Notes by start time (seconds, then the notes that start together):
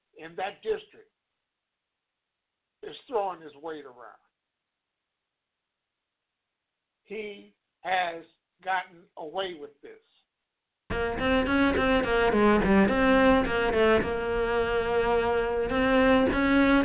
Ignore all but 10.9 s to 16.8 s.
10.90 A#3
11.19 C4
11.46 C#4
11.76 C4
12.04 A#3
12.32 G#3
12.64 G3
12.88 C4
13.45 A#3
13.73 A3
14.01 A#3
15.70 C4
16.32 C#4